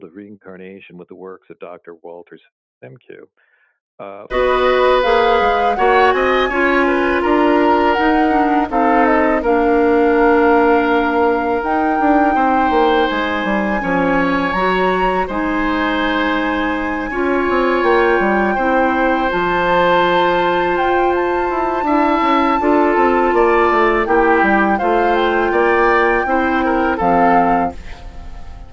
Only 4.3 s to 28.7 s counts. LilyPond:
<<
  \new Staff \with { instrumentName = "flute" } { \time 4/4 \tempo 4 = 82 dis''4 f''4 fis''8 gis''4. | ais''4 fis''4 f''8 dis''8 f''4~ | f''2 g''2 | gis''2 ais''4 gis''4~ |
gis''2~ gis''8 g''4.~ | g''8 a''2 g''8 a''4~ | a''2. g''4 | f''8 g''2~ g''8 f''4 | }
  \new Staff \with { instrumentName = "oboe" } { \time 4/4 b'2 cis''8 dis''8 cis''8 b'8 | ais'2 a'4 ais'4~ | ais'2. c''4~ | c''4 cis''2 c''4~ |
c''4. cis''2 c''8~ | c''1 | e''4 a'4 d''4 g'4 | c''4 d''4 c''8 ais'8 a'4 | }
  \new Staff \with { instrumentName = "clarinet" } { \time 4/4 fis'4 gis'4 fis'4 f'4~ | f'4 dis'8 d'8 dis'4 d'4~ | d'2 dis'2~ | dis'4 cis'4 fis'4 dis'4~ |
dis'4. f'2 e'8~ | e'8 f'2.~ f'8 | e'4 f'2 e'4 | f'2 e'4 c'4 | }
  \new Staff \with { instrumentName = "bassoon" } { \time 4/4 b4 ais8 gis8 ais8 c'8 cis'4 | d'4 dis'4 c'4 ais4~ | ais2 dis'8 d'8 c'8 ais8 | gis8 g8 f4 fis4 gis4~ |
gis4. cis'8 c'8 ais8 g8 c'8~ | c'8 f2 f'4 e'8 | d'8 cis'8 d'8 c'8 ais8 a8 ais8 g8 | a4 ais4 c'4 f4 | }
>>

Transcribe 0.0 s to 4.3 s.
of reincarnation with the works of Dr. Walter Semkiw. Uh,